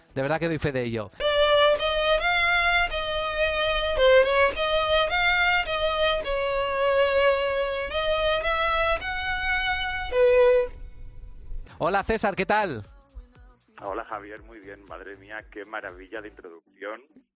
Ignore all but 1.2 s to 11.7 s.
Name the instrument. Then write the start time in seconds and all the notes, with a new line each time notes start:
violin
1.20 D5
1.79 D#5
2.19 F5
2.90 D#5
3.97 C5
4.23 C#5
4.56 D#5
5.09 F5
5.65 D#5
6.24 C#5
7.90 D#5
8.43 E5
9.01 F#5
10.11 B4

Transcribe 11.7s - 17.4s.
Hola César, ¿qué tal? Hola Javier, muy bien. Madre mía, qué maravilla de introducción.